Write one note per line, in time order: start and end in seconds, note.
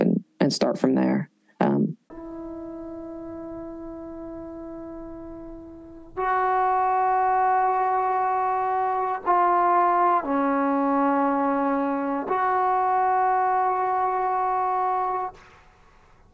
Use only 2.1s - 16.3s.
2.10 6.16 E4
6.16 9.21 F#4
9.25 10.24 F4
10.24 12.27 C#4
12.28 15.33 F#4